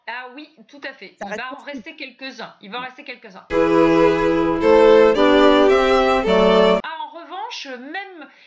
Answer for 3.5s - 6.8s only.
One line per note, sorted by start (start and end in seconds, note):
3.50 4.59 E3
3.50 5.15 E4
3.50 4.59 G#4
3.50 4.59 B4
4.60 5.15 A3
4.60 5.14 A4
4.60 5.14 C5
5.14 5.69 B3
5.14 5.70 D4
5.14 6.22 G4
5.14 5.69 D5
5.69 6.24 C4
5.69 6.26 C4
5.69 6.24 E5
6.22 6.80 F#3
6.22 6.80 A3
6.22 6.77 A4
6.22 6.80 D5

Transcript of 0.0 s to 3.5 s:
Ah oui, tout à fait. Ça Il va en rester quelques-uns. Il va en rester quelques-uns.